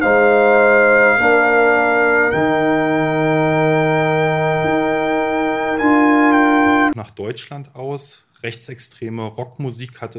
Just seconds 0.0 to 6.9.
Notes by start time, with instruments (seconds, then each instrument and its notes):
0.00 tuba G#3, trombone D#4, horn C5, trumpet F5
1.16 tuba A#3, trombone D4, horn A#4
2.31 tuba D#3, trombone D#4, trumpet G5
4.64 tuba D#4
5.78 tuba D4, trombone F4, trumpet G#5
6.32 trumpet G5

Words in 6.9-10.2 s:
nach Deutschland aus. Rechtsextreme Rockmusik hatte